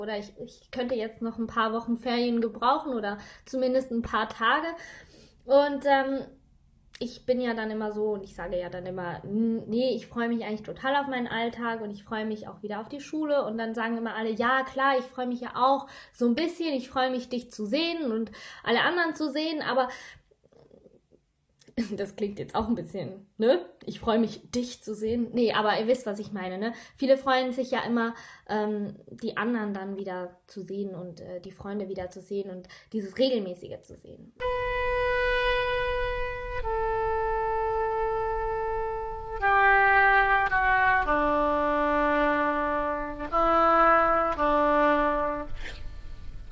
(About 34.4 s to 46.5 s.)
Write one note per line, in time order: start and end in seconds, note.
34.40 36.62 B4
36.62 39.39 A4
39.39 40.50 G4
40.50 41.05 F#4
41.05 43.27 D4
43.31 44.36 E4
44.36 45.47 D4